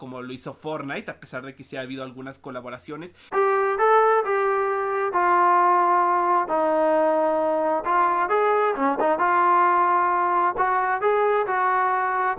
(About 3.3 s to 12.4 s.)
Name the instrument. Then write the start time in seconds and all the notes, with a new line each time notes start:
trombone
3.32 G4
3.78 A4
4.24 G4
5.12 F4
6.47 D#4
7.85 F4
8.29 G#4
8.75 C#4
9.00 D#4
9.18 F4
10.57 F#4
11.01 G#4
11.47 F#4